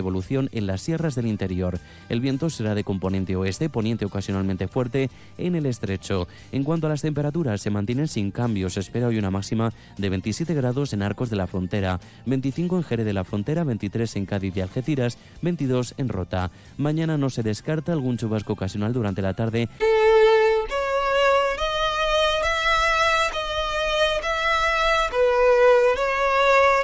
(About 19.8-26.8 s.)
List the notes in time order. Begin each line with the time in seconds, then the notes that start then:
19.80 A4
20.69 C#5
21.57 D#5
22.42 E5
23.33 D#5
24.22 E5
25.11 B4
25.96 C#5